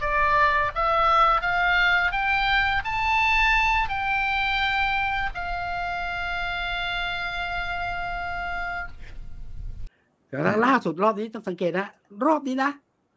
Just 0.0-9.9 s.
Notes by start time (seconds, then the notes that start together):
0.00 D5
0.74 E5
1.41 F5
2.11 G5
2.84 A5
3.88 G5
5.34 F5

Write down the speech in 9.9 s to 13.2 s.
แต่ว่าล่าสุดรอบนี้ต้องสังเกตนะรอบนี้นะ